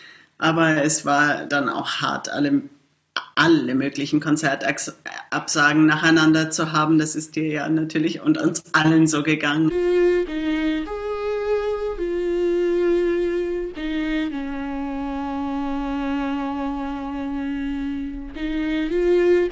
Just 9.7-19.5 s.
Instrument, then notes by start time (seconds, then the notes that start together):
viola
9.70 F4
10.27 D#4
10.86 G#4
11.98 F4
13.76 D#4
14.30 C#4
18.35 D#4
18.90 F4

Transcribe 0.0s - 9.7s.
Aber es war dann auch hart, alle, alle möglichen Konzertabsagen nacheinander zu haben. Das ist dir ja natürlich und uns allen so gegangen.